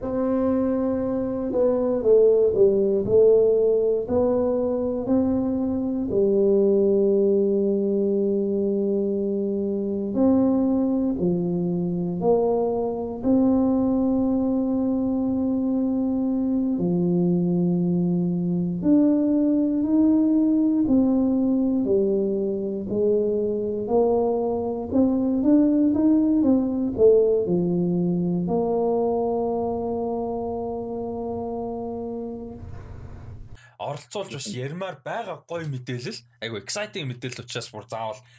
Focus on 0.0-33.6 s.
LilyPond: \new Staff \with { instrumentName = "tuba" } { \time 4/4 \tempo 4 = 59 c'4. b8 a8 g8 a4 | b4 c'4 g2~ | g2 c'4 f4 | ais4 c'2.~ |
c'8 f2 d'4 dis'8~ | dis'8 c'4 g4 gis4 ais8~ | ais8 c'8 d'8 dis'8 c'8 a8 f4 | ais1 | }